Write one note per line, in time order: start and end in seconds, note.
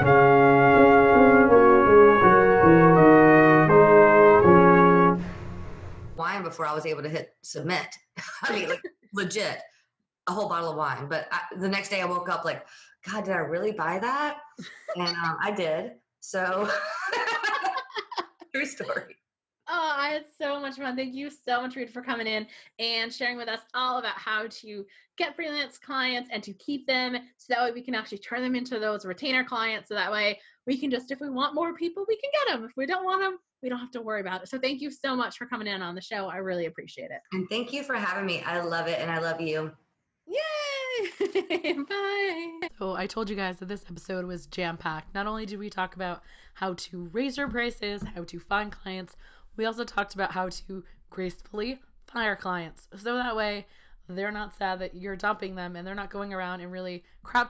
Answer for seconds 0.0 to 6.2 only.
0.00 0.73 C#3
0.00 2.20 C#4
0.00 1.50 G#4
0.00 1.50 F5
0.76 1.12 C#4
1.14 1.48 C4
1.48 1.84 A#3
1.48 1.85 F#4
1.48 2.95 C#5
1.85 2.22 G#3
1.85 2.22 G#4
2.22 2.60 F#3
2.22 3.69 F#4
2.22 3.69 A#4
2.62 2.97 E3
2.95 3.66 D#3
2.95 3.68 D#5
3.66 4.39 G#3
3.66 4.43 D#4
3.66 5.18 G#4
3.66 4.40 C5
4.40 5.16 F3
4.40 5.18 C#4
4.40 5.14 C#5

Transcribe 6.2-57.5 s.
wine before I was able to hit submit. I mean, like legit, a whole bottle of wine. But I, the next day I woke up like, God, did I really buy that? And um, I did. So, true story. Oh, I had so much fun. Thank you so much, Rita, for coming in and sharing with us all about how to get freelance clients and to keep them so that way we can actually turn them into those retainer clients. So that way we can just, if we want more people, we can get them. If we don't want them, we don't have to worry about it. So thank you so much for coming in on the show. I really appreciate it. And thank you for having me. I love it and I love you. Yay! Bye. So I told you guys that this episode was jam packed. Not only did we talk about how to raise your prices, how to find clients, we also talked about how to gracefully fire clients. So that way they're not sad that you're dumping them and they're not going around and really crap